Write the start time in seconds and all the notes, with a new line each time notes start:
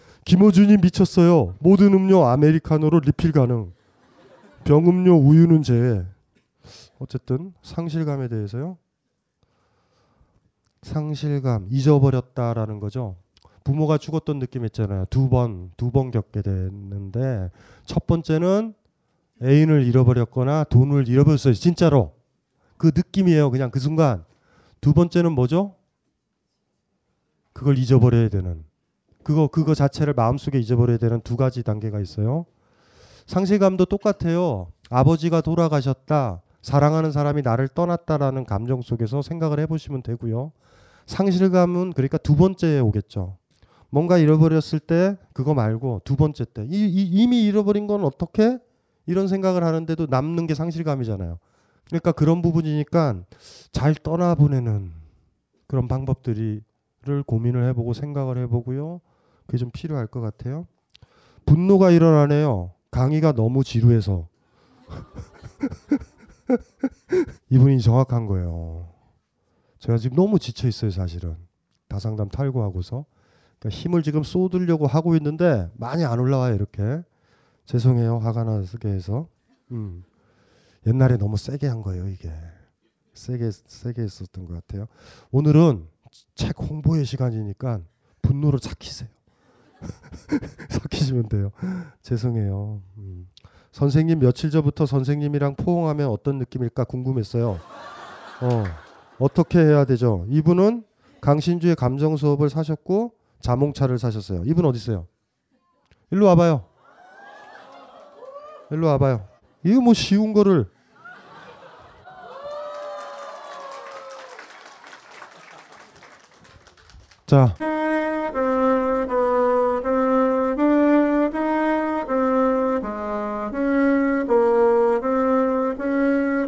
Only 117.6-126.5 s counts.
117.60 D#4
118.33 C4
119.07 B3
119.82 C4
120.56 D4
121.32 D#4
122.06 C4
122.82 G#3
123.51 C#4
124.27 A#3
125.00 C4
125.78 C#4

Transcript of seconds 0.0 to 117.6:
김호준이 미쳤어요. 모든 음료 아메리카노로 리필 가능. 병음료 우유는 제외. 어쨌든 상실감에 대해서요. 상실감 잊어버렸다라는 거죠. 부모가 죽었던 느낌 있잖아요. 두 번, 두번 겪게 됐는데 첫 번째는 애인을 잃어버렸거나 돈을 잃어버렸어요. 진짜로. 그 느낌이에요. 그냥 그 순간. 두 번째는 뭐죠? 그걸 잊어버려야 되는. 그거 그거 자체를 마음속에 잊어버려야 되는 두 가지 단계가 있어요. 상실감도 똑같아요. 아버지가 돌아가셨다. 사랑하는 사람이 나를 떠났다라는 감정 속에서 생각을 해보시면 되고요. 상실감은 그러니까 두 번째에 오겠죠. 뭔가 잃어버렸을 때 그거 말고 두 번째 때 이, 이, 이미 잃어버린 건 어떻게 이런 생각을 하는데도 남는 게 상실감이잖아요. 그러니까 그런 부분이니까 잘 떠나보내는 그런 방법들이를 고민을 해보고 생각을 해보고요. 그게 좀 필요할 것 같아요. 분노가 일어나네요. 강의가 너무 지루해서 이분이 정확한 거예요. 제가 지금 너무 지쳐 있어요, 사실은. 다상담 탈구하고서. 그러니까 힘을 지금 쏟으려고 하고 있는데 많이 안 올라와요, 이렇게. 죄송해요, 화가 나게 해서. 음. 옛날에 너무 세게 한 거예요, 이게. 세게 세게 했었던 것 같아요. 오늘은 책 홍보의 시간이니까 분노를 삭히세요. 삭히시면 돼요. 죄송해요. 음. 선생님 며칠 전부터 선생님이랑 포옹하면 어떤 느낌일까 궁금했어요. 어, 어떻게 해야 되죠? 이분은 강신주의 감정 수업을 사셨고 자몽차를 사셨어요. 이분 어디 있어요? 일로 와봐요. 일로 와봐요. 이거 뭐 쉬운 거를 자